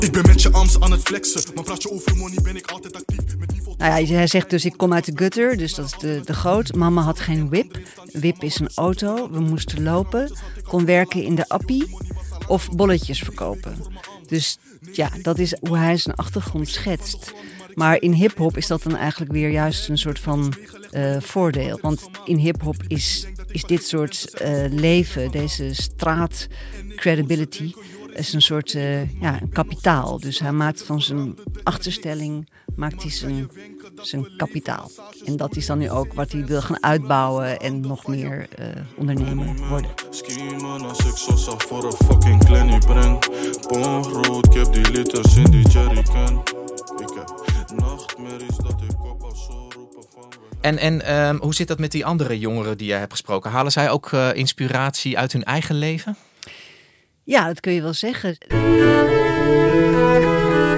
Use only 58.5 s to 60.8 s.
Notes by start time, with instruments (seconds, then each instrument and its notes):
58.50 tuba A2, cello C#4, viola E4, violin A4
58.78 tuba B2, cello D4
59.06 tuba C#3, cello E4, viola A4
59.36 tuba D3
59.65 tuba E3, violin B4
59.93 cello B3
60.22 cello E4, viola G#4
60.51 cello D4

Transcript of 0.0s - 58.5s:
Ik ben met je arms aan het flexen, maar praat je over money, ben ik altijd actief. Met nou ja, hij zegt dus, ik kom uit de gutter, dus dat is de, de goot. Mama had geen whip. Whip is een auto, we moesten lopen. Kon werken in de appie of bolletjes verkopen. Dus ja, dat is hoe hij zijn achtergrond schetst. Maar in hip-hop is dat dan eigenlijk weer juist een soort van uh, voordeel. Want in hip-hop is, is dit soort uh, leven, deze straat credibility, is een soort uh, ja, kapitaal. Dus hij maakt van zijn achterstelling maakt hij zijn, zijn kapitaal. En dat is dan nu ook wat hij wil gaan uitbouwen en nog meer uh, ondernemer worden. En, en um, hoe zit dat met die andere jongeren die jij hebt gesproken? Halen zij ook uh, inspiratie uit hun eigen leven? Ja, dat kun je wel zeggen.